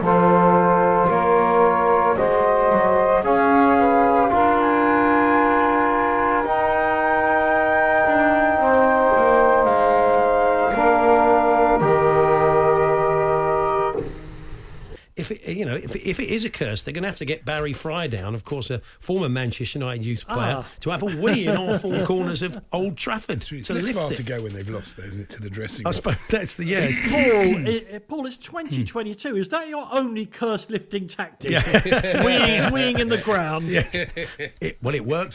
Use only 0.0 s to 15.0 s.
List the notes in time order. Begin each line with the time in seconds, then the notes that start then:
0.00 F3 F4 A4 C5
1.09 A#3 A#4 C#5
2.16 G#3 F#4 C5 D#5
2.72 F#3
3.23 C#4 G#4 C#5 F5
3.78 B4
4.29 D4 F4 A#4
4.58 G#5
6.44 D#4 G5
8.05 D4
8.57 C4 C5
9.16 A#3
9.65 G#3 F5
10.73 A#3 D4 A#4
11.80 D#3 G4 D#5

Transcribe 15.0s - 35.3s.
if it, you know, if, if it is a curse, they're going to have to get Barry Fry down, of course, a former Manchester United youth player, Ah. to have a wee in all four corners of Old Trafford It's to less far it. to go when they've lost, though, isn't it, to the dressing room? I room? suppose that's the yes. Paul, i- i- Paul, it's 2022. Is that your only curse lifting tactic? Yeah. weeing, weeing in the ground. It, well, it worked.